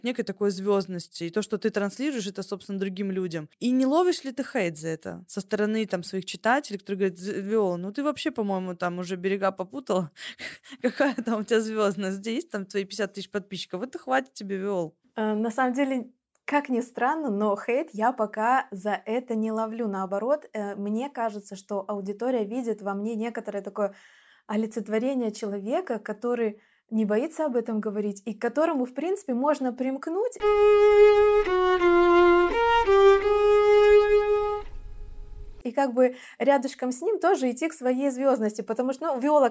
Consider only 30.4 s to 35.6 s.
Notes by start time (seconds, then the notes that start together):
30.40 G#4
31.46 F#4
31.80 F4
32.52 A#4
32.86 G4
33.22 G#4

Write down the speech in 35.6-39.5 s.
и как бы рядышком с ним тоже идти к своей звездности, потому что, ну, Виола